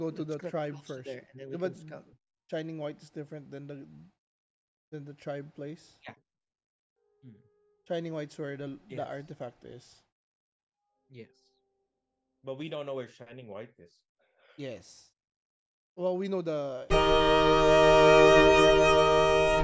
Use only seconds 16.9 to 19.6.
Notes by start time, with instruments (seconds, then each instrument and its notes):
16.90 cello D#3, viola G4, violin A#4 D#5